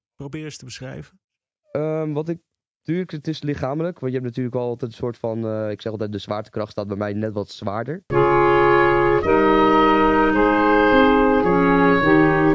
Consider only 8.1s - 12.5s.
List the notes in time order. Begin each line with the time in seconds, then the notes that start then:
8.10 C#3 F4 G#4 C#5
9.21 G3 D#4 A#4 D#5
10.32 G#3 G#4 C5
10.91 C4
11.42 F3 C#4 C#5
12.01 D#3 D#4 G4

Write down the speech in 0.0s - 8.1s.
Probeer eens te beschrijven. Ehm, wat ik, natuurlijk, het is lichamelijk, want je hebt natuurlijk altijd een soort van, eh, ik zeg altijd, de zwaartekracht staat bij mij net wat zwaarder.